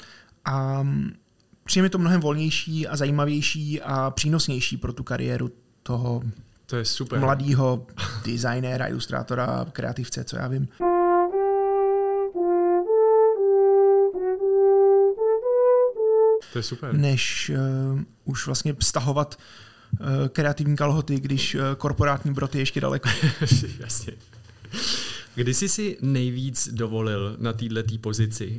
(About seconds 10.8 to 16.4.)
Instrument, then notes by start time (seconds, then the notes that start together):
horn
10.80 F4
11.29 G4
12.34 F4
12.85 A4
13.35 G4
14.14 F#4
14.38 G4
15.17 A4
15.42 B4
15.95 A4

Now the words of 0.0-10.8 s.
A přijde mi to mnohem volnější a zajímavější a přínosnější pro tu kariéru toho to je super. mladého designéra, ilustrátora, kreativce, co já vím.